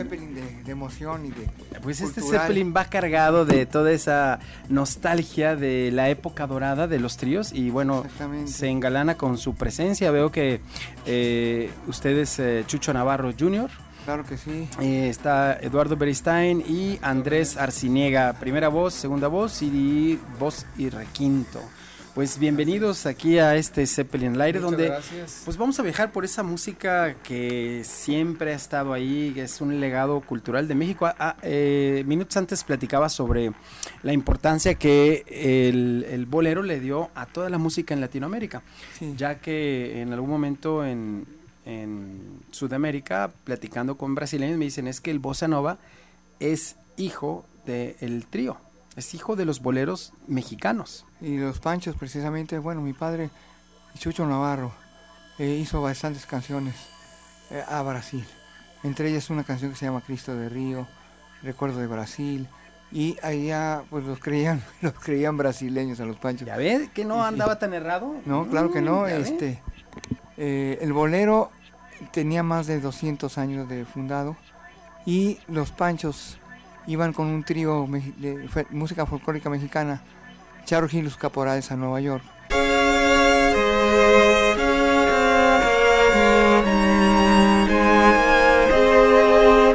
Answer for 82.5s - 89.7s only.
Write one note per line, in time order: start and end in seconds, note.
82.50 83.55 C#4
82.50 85.60 G#4
82.50 83.51 C#5
82.50 83.53 F5
83.51 84.56 G#3
83.51 84.55 C5
83.51 84.57 D#5
84.56 85.08 C#4
84.56 87.68 C#5
84.56 86.64 F5
85.09 85.61 C4
85.60 86.12 A#3
85.60 86.63 A#4
86.12 86.63 G#3
86.63 87.67 G3
86.63 88.72 D#4
86.63 87.68 A#5
87.67 88.15 G#3
87.67 89.75 C5
87.67 88.69 G#5
88.15 88.67 A#3
88.69 89.75 C4
88.69 89.75 G#4
88.69 89.73 D#5